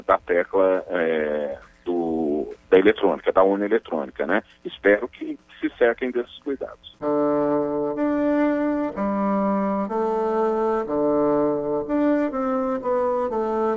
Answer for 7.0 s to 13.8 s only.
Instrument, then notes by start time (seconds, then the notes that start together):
bassoon
7.01 D3
7.95 D4
8.96 G3
9.88 A3
10.86 D3
11.87 D4
12.31 C4
12.82 B3
13.29 A3